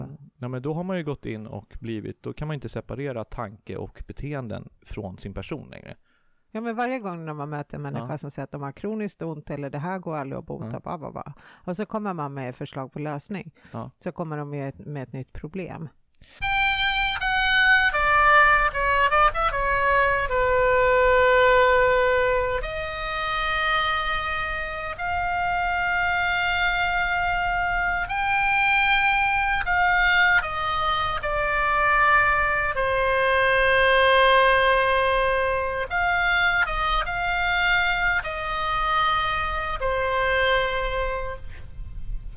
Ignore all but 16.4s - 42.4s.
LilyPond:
\new Staff \with { instrumentName = "oboe" } { \time 4/4 \tempo 4 = 77 g''4 fis''4 d''4 cis''8 d''16 e''16 | cis''4 b'2. | dis''2. f''4~ | f''2. g''4~ |
g''4 f''4 dis''4 d''4~ | d''4 c''2.~ | c''4 f''4 dis''8 f''4. | dis''2 c''2 | }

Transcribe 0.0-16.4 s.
Mm. Ja men då har man ju gått in och blivit, då kan man inte separera tanke och beteenden från sin person längre. Ja, men varje gång när man möter en människa Ja. som säger att de har kroniskt ont eller det här går aldrig att bota, Ja. bla, bla, bla. och så kommer man med förslag på lösning, Ja. så kommer de med ett, med ett nytt problem.